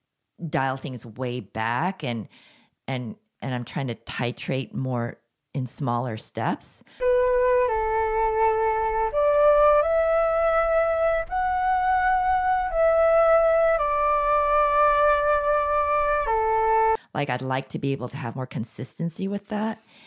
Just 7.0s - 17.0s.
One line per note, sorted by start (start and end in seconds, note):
7.00 7.68 B4
7.68 9.11 A4
9.12 9.82 D5
9.82 11.25 E5
11.29 12.70 F#5
12.70 13.78 E5
13.78 16.26 D5
16.26 16.95 A4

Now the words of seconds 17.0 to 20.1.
Like I'd like to be able to have more consistency with that.